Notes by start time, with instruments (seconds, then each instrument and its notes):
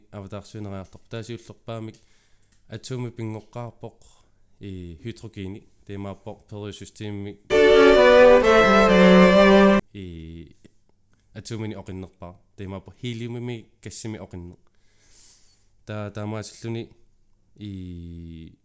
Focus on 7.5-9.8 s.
7.50 cello D4, viola F#4, violin A4 D5
7.74 cello C#4
7.95 cello B3, violin B4
8.20 viola G4
8.41 cello A3, viola A4, violin C5 E5
8.64 cello G3
8.88 cello F#3, violin D5
9.33 cello G3, viola G4